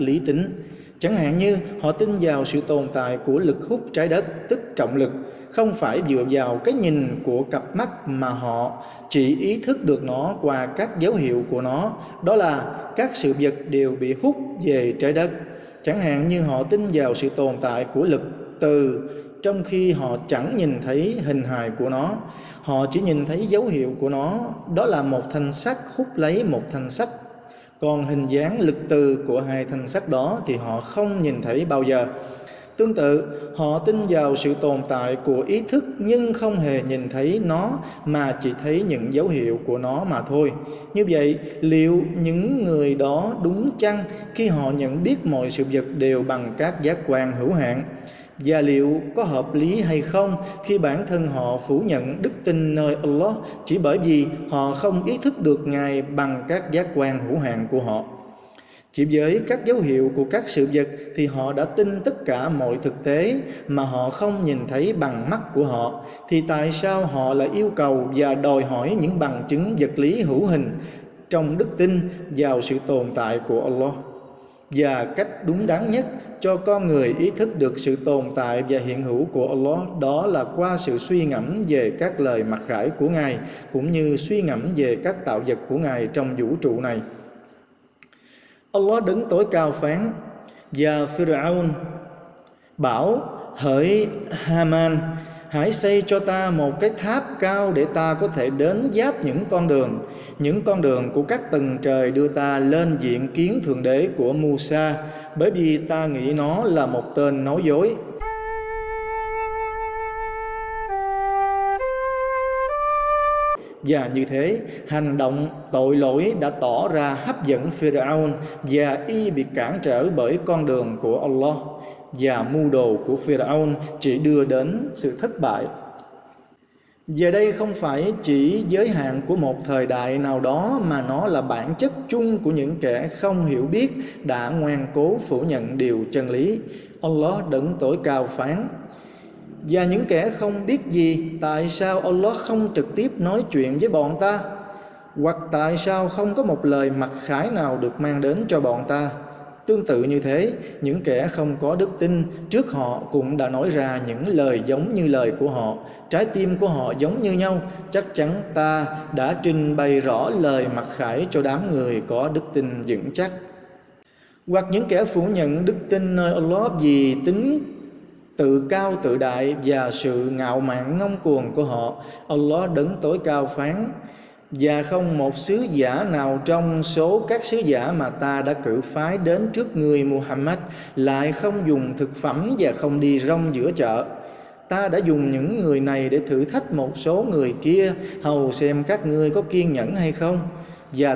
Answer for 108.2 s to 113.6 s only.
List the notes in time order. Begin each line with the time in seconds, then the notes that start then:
108.20 A4
110.88 G4
111.79 C5
112.68 D5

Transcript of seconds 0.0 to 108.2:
lý tính. Chẳng hạn như họ tin vào sự tồn tại của lực hút trái đất, tức trọng lực, không phải dựa vào cái nhìn của cặp mắt mà họ chỉ ý thức được nó qua các dấu hiệu của nó, đó là các sự vật đều bị hút về trái đất. Chẳng hạn như họ tin vào sự tồn tại của lực từ trong khi họ chẳng nhìn thấy hình hài của nó, họ chỉ nhìn thấy dấu hiệu của nó, đó là một thanh sắt hút lấy một thanh sắt. Còn hình dáng lực từ của hai thanh sắt đó thì họ không nhìn thấy bao giờ. Tương tự, họ tin vào sự tồn tại của ý thức nhưng không hề nhìn thấy nó mà chỉ thấy những dấu hiệu của nó mà thôi. Như vậy, liệu những người đó đúng chăng khi họ nhận biết mọi sự vật đều bằng các giác quan hữu hạn? Và liệu có hợp lý hay không khi bản thân họ phủ nhận đức tin nơi Allah chỉ bởi vì họ không ý thức được Ngài bằng các giác quan hữu hạn của họ. Chỉ với các dấu hiệu của các sự vật thì họ đã tin tất cả mọi thực tế mà họ không nhìn thấy bằng mắt của họ thì tại sao họ lại yêu cầu và đòi hỏi những bằng chứng vật lý hữu hình trong đức tin vào sự tồn tại của Allah? Và cách đúng đắn nhất cho con người ý thức được sự tồn tại và hiện hữu của Allah, đó là qua sự suy ngẫm về các lời mặc khải của Ngài, cũng như suy ngẫm về các tạo vật của Ngài trong vũ trụ này. Allah đứng tối cao phán, và Pharaoh bảo, hỡi Haman hãy xây cho ta một cái tháp cao để ta có thể đến giáp những con đường. Những con đường của các tầng trời đưa ta lên diện kiến thượng đế của Musa, bởi vì ta nghĩ nó là một tên nói dối.